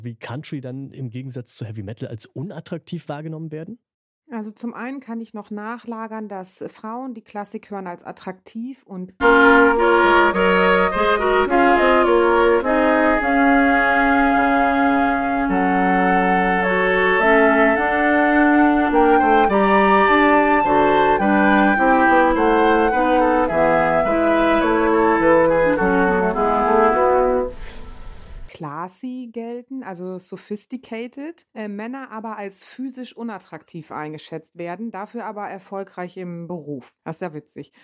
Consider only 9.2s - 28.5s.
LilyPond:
<<
  \new Staff \with { instrumentName = "flute" } { \time 4/4 \tempo 4 = 105 ais'4 cis''4 dis''2 | f''8 dis''8 cis''4 dis''4 f''4~ | f''2. fis''4~ | fis''4 cis''4 e''4 fis''4~ |
fis''4 g''4 ais''4 a''4~ | a''4 g''2 fis''4~ | fis''4 e''2 cis''4 | b'4 a'4 gis'4 fis'4 | }
  \new Staff \with { instrumentName = "oboe" } { \time 4/4 f'4 ais'4 cis''4 c''8 ais'8 | gis'4 ais'4 gis'2~ | gis'2. a'4~ | a'1~ |
a'4 ais'8 c''8 d''2 | c''4 b'4 g'4 c''4 | b'8 a'8 gis'4 b'4. a'8~ | a'8 gis'8 fis'4 e'2 | }
  \new Staff \with { instrumentName = "clarinet" } { \time 4/4 cis'4 f'4 ais'4 gis'8 fis'8 | f'2 dis'4 cis'4~ | cis'1~ | cis'4 fis'4 cis'4 d'4~ |
d'2 g'2 | fis'4 d'4 e'2 | dis'4 b4 e'2~ | e'8. d'16 cis'8 b16 a16 b2 | }
  \new Staff \with { instrumentName = "bassoon" } { \time 4/4 ais4. gis8 fis4 gis4 | cis'8 c'8 ais4 c'4 cis'4~ | cis'4 cis2 fis4~ | fis2 a4 d'4~ |
d'4 ais8 a8 g4 d'4 | d4 g4 c'8 b8 a4 | b4 e4 gis4 a4 | e4 fis4 gis8 a8 b4 | }
>>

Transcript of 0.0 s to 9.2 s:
wie Country dann im Gegensatz zu Heavy Metal als unattraktiv wahrgenommen werden? Also zum einen kann ich noch nachlagern, dass Frauen, die Klassik hören, als attraktiv und